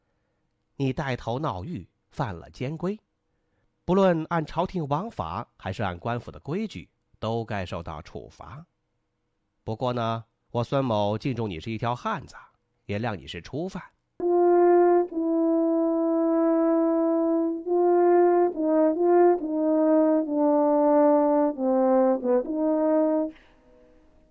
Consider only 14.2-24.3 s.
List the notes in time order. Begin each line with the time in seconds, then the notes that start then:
14.20 F4
15.11 E4
17.65 F4
18.54 D#4
18.95 F4
19.41 D#4
20.26 D4
21.55 C4
22.22 B3
22.44 D#4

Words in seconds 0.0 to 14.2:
：“你带头闹狱，犯了监规，不论按朝廷王法还是按官府的规矩，都该受到处罚。不过呢，我孙某敬重你是一条汉子。”也谅你是初犯，